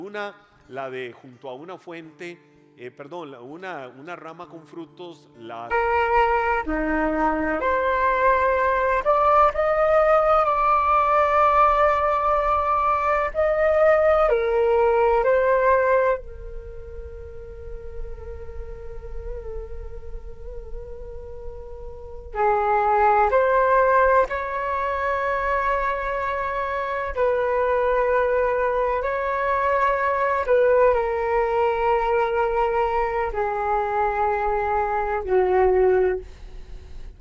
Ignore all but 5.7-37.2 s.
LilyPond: \new Staff \with { instrumentName = "flute" } { \time 4/4 \tempo 4 = 63 ais'4 dis'4 c''4. d''8 | dis''4 d''2. | dis''4 ais'4 c''4 ais'4~ | ais'1~ |
ais'4. gis'4 c''4 cis''8~ | cis''2~ cis''8 b'4.~ | b'8 cis''4. b'8 ais'4.~ | ais'4 gis'2 fis'4 | }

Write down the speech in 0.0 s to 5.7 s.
Una, la de junto a una fuente, eh, perdón, una, una rama con frutos, la